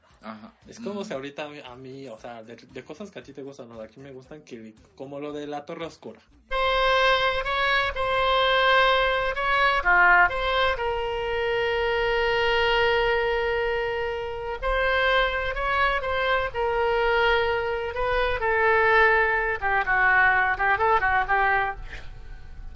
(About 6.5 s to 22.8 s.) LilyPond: \new Staff \with { instrumentName = "oboe" } { \time 4/4 \tempo 4 = 126 c''2 cis''4 c''4~ | c''2 cis''4 f'4 | c''4 ais'2.~ | ais'1~ |
ais'4 c''2 cis''4 | c''4 ais'2. | b'4 a'2~ a'8 g'8 | fis'4. g'8 a'8 fis'8 g'4 | }